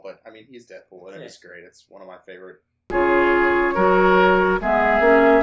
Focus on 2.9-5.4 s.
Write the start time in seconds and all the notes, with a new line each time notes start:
2.90 C#3 F4 G#4 C#5
3.74 F#3 F#4 A#4
4.60 G#3 B3 G#4 E5
4.99 A#3 C#4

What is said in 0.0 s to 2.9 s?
But I mean, he's Deadpool, and Yeah. it's great. It's one of my favorite